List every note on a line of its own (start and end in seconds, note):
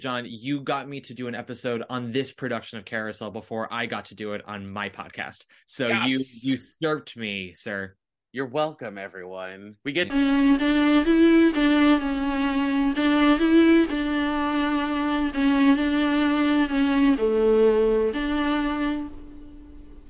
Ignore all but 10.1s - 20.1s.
10.10 10.57 C#4
10.59 11.05 D4
11.05 11.52 E4
11.55 11.99 D4
11.99 12.93 C#4
12.96 13.39 D4
13.39 13.86 E4
13.90 15.31 D4
15.34 15.76 C#4
15.76 16.68 D4
16.68 17.15 C#4
17.18 18.12 A3
18.13 19.07 D4